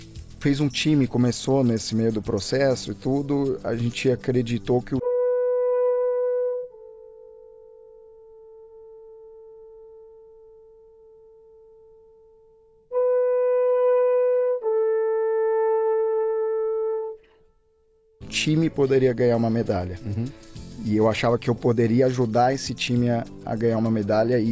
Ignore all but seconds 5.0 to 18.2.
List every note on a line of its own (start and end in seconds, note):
5.00 6.70 B4
6.70 12.91 A4
12.91 14.62 B4
14.62 17.19 A4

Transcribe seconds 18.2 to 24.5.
time poderia ganhar uma medalha. Uhum. E eu achava que eu poderia ajudar esse time a, a, ganhar uma medalha e